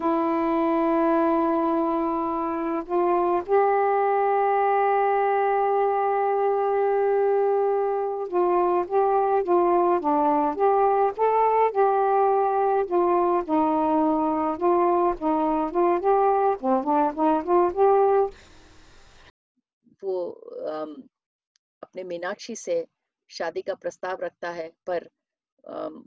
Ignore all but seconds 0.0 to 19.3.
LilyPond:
\new Staff \with { instrumentName = "saxophone" } { \time 4/4 \tempo 4 = 105 e'1~ | e'4 f'4 g'2~ | g'1~ | g'2~ g'8 f'4 g'8~ |
g'8 f'4 d'4 g'4 a'8~ | a'8 g'2 f'4 dis'8~ | dis'4. f'4 dis'4 f'8 | g'4 c'8 d'8 dis'8 f'8 g'4 | }